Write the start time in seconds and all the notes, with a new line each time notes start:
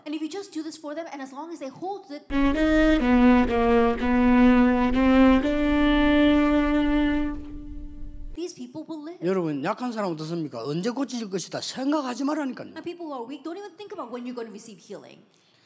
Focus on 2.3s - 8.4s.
2.30 C#4
2.54 D#4
2.99 B3
3.48 A#3
4.00 B3
4.93 C4
5.42 D4